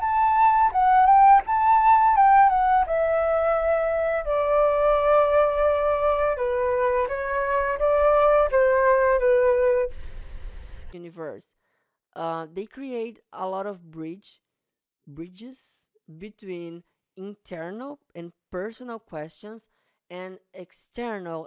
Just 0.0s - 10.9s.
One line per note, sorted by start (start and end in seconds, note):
0.00 0.71 A5
0.72 1.06 F#5
1.06 1.41 G5
1.46 2.16 A5
2.16 2.49 G5
2.49 2.84 F#5
2.86 4.25 E5
4.25 6.37 D5
6.37 7.07 B4
7.08 7.78 C#5
7.78 8.49 D5
8.51 9.19 C5
9.19 9.90 B4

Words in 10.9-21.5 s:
universe, uh, they create a lot of bridge bridges between internal and personal questions and external